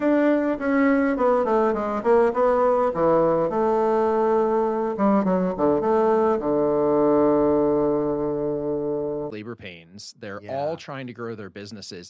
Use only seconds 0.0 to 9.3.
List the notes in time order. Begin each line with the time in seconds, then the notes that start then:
0.00 D4
0.59 C#4
1.17 B3
1.44 A3
1.73 G#3
2.03 A#3
2.33 B3
2.94 E3
3.50 A3
4.97 G3
5.24 F#3
5.57 D3
5.80 A3
6.39 D3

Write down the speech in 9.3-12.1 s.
labor pains. They're Yeah. all trying to grow their businesses.